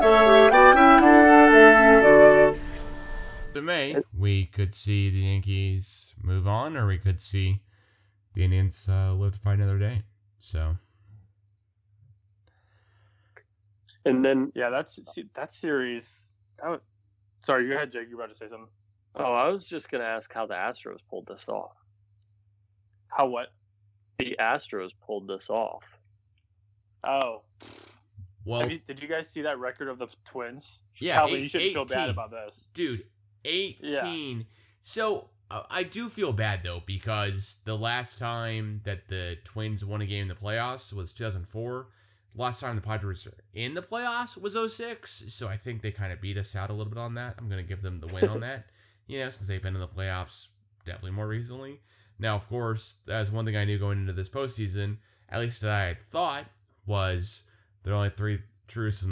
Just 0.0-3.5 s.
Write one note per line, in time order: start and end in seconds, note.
0.00 0.49 A3
0.00 0.25 A4
0.00 0.51 C#5
0.00 0.50 E5
0.25 0.51 G4
0.49 0.73 B3
0.49 0.74 F#4
0.49 0.75 D5
0.49 0.99 G5
0.73 0.98 C#4
0.73 1.24 E4
0.73 1.00 E5
0.99 1.50 D4
0.99 2.55 A4
0.99 1.50 F#5
1.26 1.76 D4
1.50 2.01 A3
1.50 2.02 E5
1.76 2.01 C#4
2.01 2.52 D3
2.01 2.51 F#4
2.01 2.52 D5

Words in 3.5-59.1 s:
it may, we could see the Yankees move on, or we could see the Indians uh, live to fight another day. So, And then yeah, that's see, that series. That was, sorry, go ahead, Jake. You were about to say something. oh, I was just gonna ask how the Astros pulled this off. How what? The Astros pulled this off. Oh, Well, you, did you guys see that record of the Twins? Yeah, Calvin, eight- you shouldn't feel bad about this. dude, 18. So uh, I do feel bad though because the last time that the Twins won a game in the playoffs was 2004. Last time the Padres were in the playoffs was 06. So I think they kind of beat us out a little bit on that. I'm going to give them the win on that. You know, since they've been in the playoffs definitely more recently. Now, of course, that's one thing I knew going into this postseason, at least that I had thought, was there are only three truths in